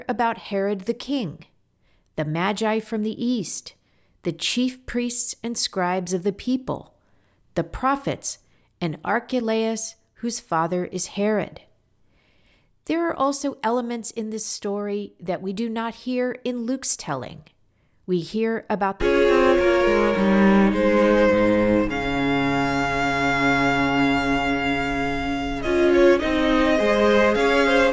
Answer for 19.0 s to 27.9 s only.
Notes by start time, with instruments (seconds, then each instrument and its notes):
19.00 cello C#4, viola F4, violin G#4 C#5
19.28 cello C4
19.59 cello A#3, violin A#4
19.85 cello G#3
20.16 cello G3, viola D#4
20.72 cello G#3, violin G#4 C5
21.30 cello G#2
21.88 cello C#3, viola C#4, violin F5
25.61 cello C#4, viola F4, violin D#5
25.93 violin C#5
26.19 cello C4, viola D#4, violin D#5
26.78 cello G#3, viola G#4, violin C5
27.34 cello C#4, violin C#5 F5
27.66 violin C5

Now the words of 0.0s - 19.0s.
about Herod the king, the Magi from the east, the chief priests and scribes of the people, the prophets, and Archelaus, whose father is Herod. There are also elements in this story that we do not hear in Luke's telling. We hear about